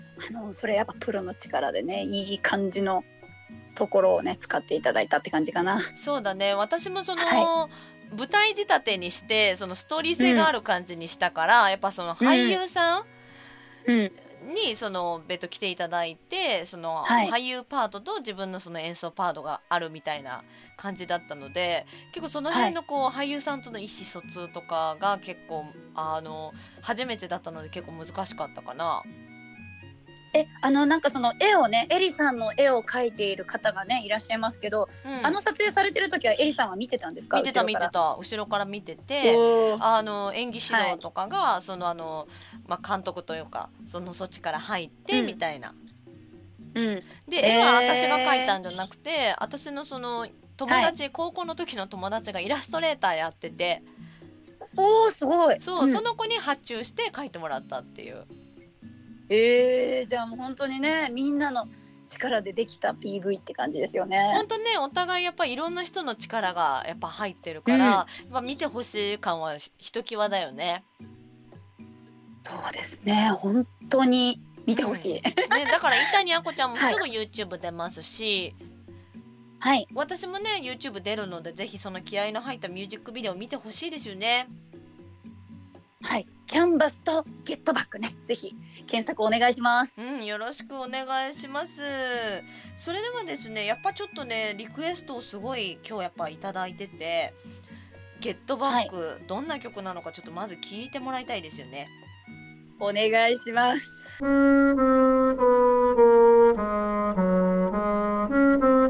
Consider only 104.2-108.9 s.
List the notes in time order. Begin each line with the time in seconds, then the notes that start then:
104.20 C#4
104.75 C4
105.37 B3
105.95 A#3
106.56 G#3
107.15 F#3
107.71 G#3
108.28 C#4
108.60 C4